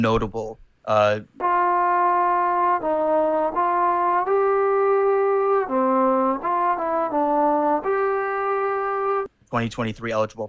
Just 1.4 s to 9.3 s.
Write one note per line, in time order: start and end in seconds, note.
1.40 2.81 F4
2.81 3.52 D#4
3.55 4.26 F4
4.26 5.68 G4
5.68 6.39 C4
6.42 6.77 F4
6.77 7.10 E4
7.10 7.82 D4
7.84 9.26 G4